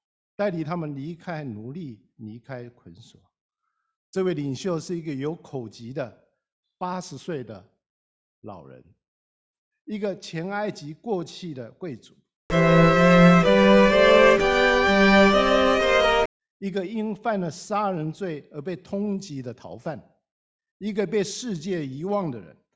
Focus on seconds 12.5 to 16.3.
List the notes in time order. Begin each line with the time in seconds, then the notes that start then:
12.50 E3 G4 C5 E5
12.96 F3
13.43 G3 B4 D5
13.90 A3 C5
14.39 B3 D5 G5
14.87 G3
15.33 C4 D#5
15.80 A#3 C5
16.02 A#4